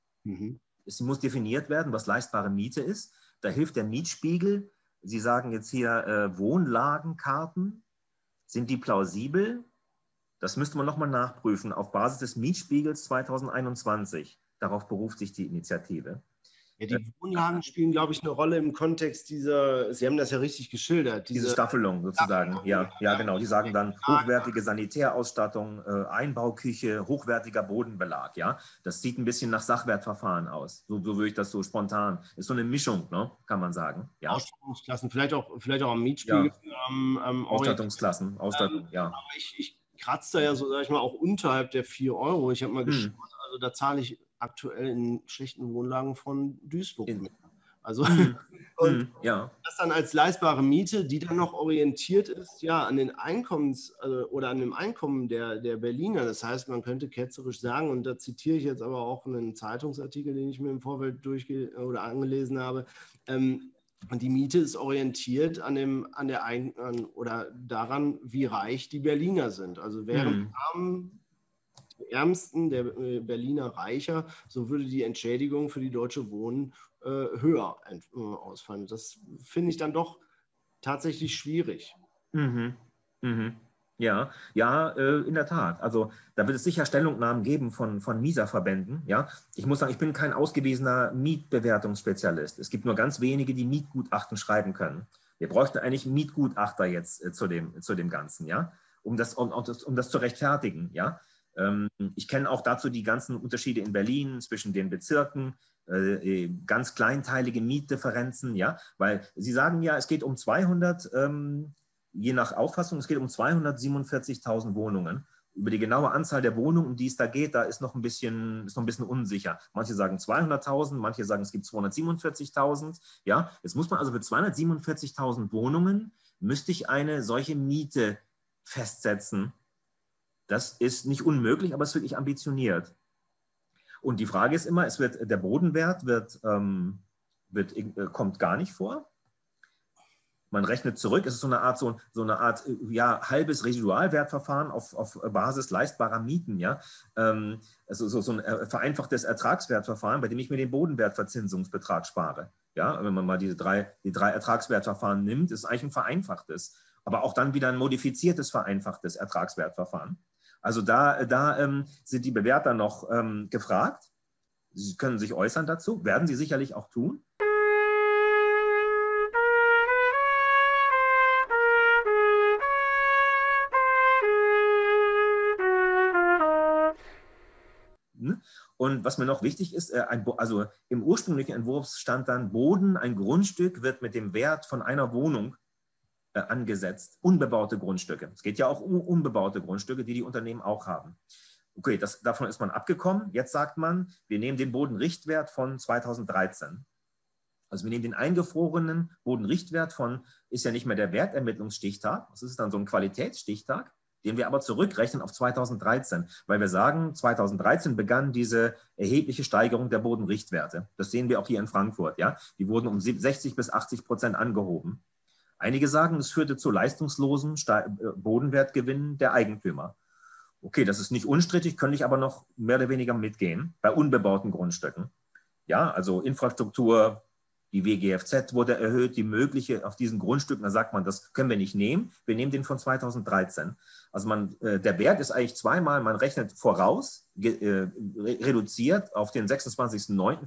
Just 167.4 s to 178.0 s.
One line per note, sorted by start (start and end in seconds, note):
167.40 169.31 G#4
169.33 169.86 A#4
169.86 170.12 B4
170.12 170.90 C#5
170.90 171.45 C5
171.50 172.04 A#4
172.05 172.59 G#4
172.60 173.69 C#5
173.72 174.22 C5
174.22 175.58 G#4
175.58 176.13 F#4
176.13 176.40 F4
176.40 176.94 D#4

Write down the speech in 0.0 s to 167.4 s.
Mhm. Sie muss definiert werden, was leistbare Miete ist. Da hilft der Mietspiegel. Sie sagen jetzt hier äh, Wohnlagenkarten. Sind die plausibel? Das müsste man nochmal nachprüfen auf Basis des Mietspiegels 2021. Darauf beruft sich die Initiative. Ja, die Wohnlagen spielen, glaube ich, eine Rolle im Kontext dieser, Sie haben das ja richtig geschildert. Diese, diese Staffelung sozusagen, Staffelung. Ja, ja, genau. Die sagen dann hochwertige Sanitärausstattung, äh, Einbauküche, hochwertiger Bodenbelag, ja. Das sieht ein bisschen nach Sachwertverfahren aus. So, so würde ich das so spontan. Ist so eine Mischung, ne? kann man sagen. Ja. Ausstattungsklassen, vielleicht auch, vielleicht auch am Mietspiegel. Ja. Ähm, ähm, Ausstattungsklassen, Ausstattung, ähm, ja. Aber ich, ich kratze da ja so, sag ich mal, auch unterhalb der 4 Euro. Ich habe mal hm. geschaut, also da zahle ich aktuell in schlechten Wohnlagen von Duisburg in, Also mhm. und mhm, ja. das dann als leistbare Miete, die dann noch orientiert ist, ja, an den Einkommens also, oder an dem Einkommen der, der Berliner. Das heißt, man könnte ketzerisch sagen, und da zitiere ich jetzt aber auch einen Zeitungsartikel, den ich mir im Vorfeld durchge oder angelesen habe. Ähm, und die Miete ist orientiert an dem, an der Ein an, oder daran, wie reich die Berliner sind. Also während mhm. Ärmsten der äh, Berliner reicher, so würde die Entschädigung für die Deutsche Wohnen äh, höher äh, ausfallen. Das finde ich dann doch tatsächlich schwierig. Mhm. Mhm. Ja, ja, äh, in der Tat. Also da wird es sicher Stellungnahmen geben von, von MISA-Verbänden. Ja, ich muss sagen, ich bin kein ausgewiesener Mietbewertungsspezialist. Es gibt nur ganz wenige, die Mietgutachten schreiben können. Wir bräuchten eigentlich Mietgutachter jetzt äh, zu, dem, zu dem Ganzen, ja, um das, um, um, das, um das zu rechtfertigen, ja. Ähm, ich kenne auch dazu die ganzen Unterschiede in Berlin zwischen den Bezirken, äh, ganz kleinteilige Mietdifferenzen, ja, weil Sie sagen ja, es geht um 200, ähm, je nach Auffassung, es geht um 247.000 Wohnungen. Über die genaue Anzahl der Wohnungen, um die es da geht, da ist noch ein bisschen, ist noch ein bisschen unsicher. Manche sagen 200.000, manche sagen, es gibt 247.000. Ja, jetzt muss man also für 247.000 Wohnungen müsste ich eine solche Miete festsetzen, das ist nicht unmöglich, aber es ist wirklich ambitioniert. Und die Frage ist immer, es wird, der Bodenwert wird, ähm, wird, äh, kommt gar nicht vor. Man rechnet zurück, es ist so eine Art, so, so eine Art ja, halbes Residualwertverfahren auf, auf Basis leistbarer Mieten, ja. Ähm, also so, so ein äh, vereinfachtes Ertragswertverfahren, bei dem ich mir den Bodenwertverzinsungsbetrag spare. Ja, wenn man mal diese drei, die drei Ertragswertverfahren nimmt, ist es eigentlich ein vereinfachtes, aber auch dann wieder ein modifiziertes vereinfachtes Ertragswertverfahren. Also da, da ähm, sind die Bewerter noch ähm, gefragt. Sie können sich äußern dazu, werden sie sicherlich auch tun.